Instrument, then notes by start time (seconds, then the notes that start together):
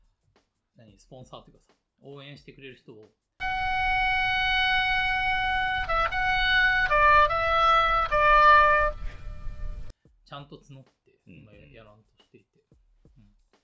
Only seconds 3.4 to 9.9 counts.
oboe
3.40 F#5
5.87 E5
6.11 F#5
6.89 D5
7.28 E5
8.11 D5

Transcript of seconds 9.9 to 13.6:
ちゃんと募って、うん今ややらんとしていて、うん